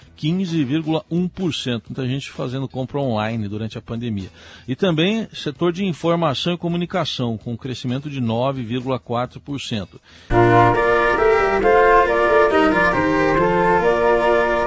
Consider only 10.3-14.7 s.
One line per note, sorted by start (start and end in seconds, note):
10.30 10.72 A#2
10.30 10.74 D4
10.30 10.73 F4
10.30 10.74 A#4
10.73 11.16 A#3
10.73 11.17 F4
10.73 11.60 A#4
10.73 11.17 D5
11.17 11.38 A3
11.17 11.61 G4
11.17 11.61 E5
11.38 11.60 G3
11.62 12.04 A3
11.62 12.50 F4
11.62 12.07 C5
11.62 12.05 F5
12.04 12.26 A#3
12.04 13.38 A#4
12.04 12.50 D5
12.28 12.50 A3
12.50 12.71 G3
12.50 12.72 D#4
12.50 12.72 D#5
12.71 12.92 F3
12.71 12.92 F4
12.71 12.93 D5
12.92 13.36 D#3
12.92 13.36 G4
12.92 13.81 C5
13.36 13.79 F3
13.36 14.67 F4
13.36 13.81 A4
13.79 14.67 A#3
13.79 14.67 A#4
13.79 14.67 D5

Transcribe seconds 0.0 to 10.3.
15,1%. Muita gente fazendo compra online durante a pandemia. E também setor de informação e comunicação, com crescimento de 9,4%.